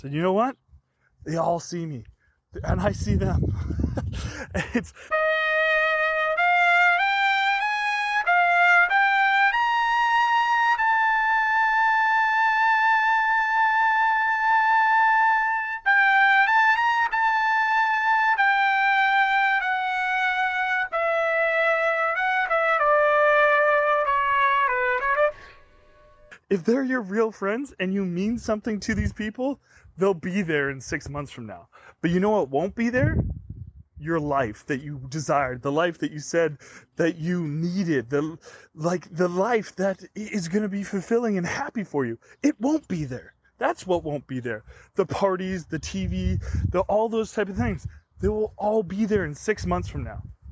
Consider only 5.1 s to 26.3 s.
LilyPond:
\new Staff \with { instrumentName = "trumpet" } { \time 4/4 \tempo 4 = 95 dis''2 f''4 g''4 | gis''4 f''4 g''4 ais''4~ | ais''4 a''2.~ | a''1~ |
a''4 g''4 a''8 ais''8 a''4~ | a''4 g''2 fis''4~ | fis''4 e''2 fis''8 e''8 | d''2 cis''4 b'8 cis''16 d''16 | }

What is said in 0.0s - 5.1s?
And you know what? They all see me and I see them. it's,